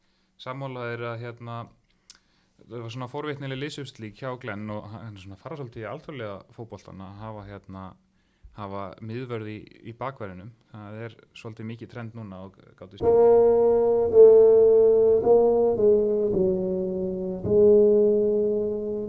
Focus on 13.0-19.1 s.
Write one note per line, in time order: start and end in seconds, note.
13.02 14.11 A#3
14.11 15.22 A3
15.22 15.76 A#3
15.76 16.32 G#3
16.32 17.43 F#3
17.44 19.09 G#3